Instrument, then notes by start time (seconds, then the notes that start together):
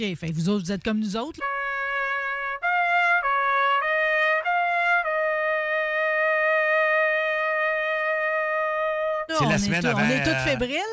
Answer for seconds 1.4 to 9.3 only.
trumpet
1.40 C#5
2.61 F5
3.22 C#5
3.81 D#5
4.44 F5
5.04 D#5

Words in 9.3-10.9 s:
là. C'est la on, semaine est tout- on est toutes fébriles.